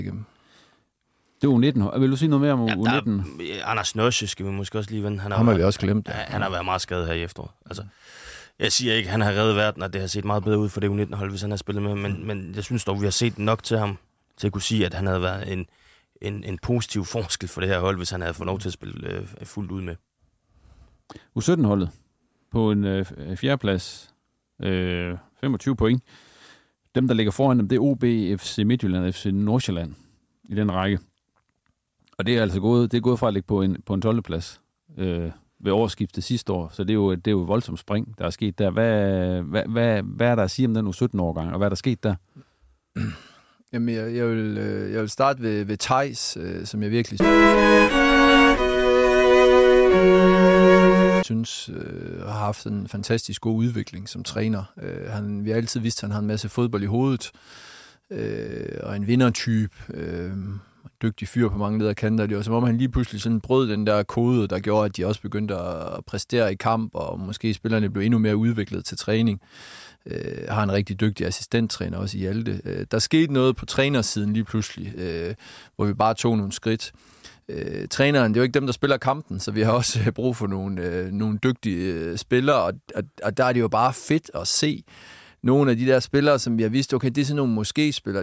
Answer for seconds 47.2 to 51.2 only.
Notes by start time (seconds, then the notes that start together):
47.20 G#3 E4 B4 E5
47.55 D#4 G#5
47.89 A#3 C#4 C#5 F#5
48.56 B3 F#4 B4 D#5
49.90 F#3 A#4 C#5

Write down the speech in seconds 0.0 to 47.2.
igennem. Det er U19. Vil du sige noget mere om ja, U19? Der, Anders Nørse skal vi måske også lige vende. Han har, har vi også glemt. Ja, han har været meget skadet her i efteråret. Altså, jeg siger ikke, at han har reddet verden, og det har set meget bedre ud for det U19-hold, hvis han har spillet med, men, men jeg synes dog, vi har set nok til ham, til at kunne sige, at han havde været en, en, en positiv forskel for det her hold, hvis han havde fået lov til at spille øh, fuldt ud med. U17-holdet på en øh, fjerdeplads, øh, 25 point. Dem, der ligger foran dem, det er OB, FC Midtjylland og FC Nordsjælland i den række. Og det er altså gået, det er gået fra at ligge på en, på en 12. plads øh, ved årsskiftet sidste år, så det er jo, det er jo et voldsomt spring, der er sket der. Hvad, hvad, hvad, hvad er der at sige om den nu 17 årgang, og hvad er der sket der? Jamen, jeg, jeg, vil, øh, jeg vil starte ved, ved Thijs, øh, som jeg virkelig